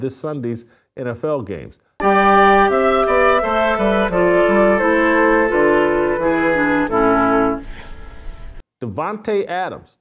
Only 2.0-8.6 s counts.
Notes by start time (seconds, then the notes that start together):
2.00 G3 G4 D5 G5
2.69 C4 E5
3.06 B3 D5
3.41 A3 A4 C5
3.78 G3 B4
4.08 F3 F4 A4 D5
4.47 G3
4.78 A3 E4 C5
5.48 D3 F4 B4
6.18 E3 E4 G#4
6.53 D4
6.87 A2 C#4 E4 A4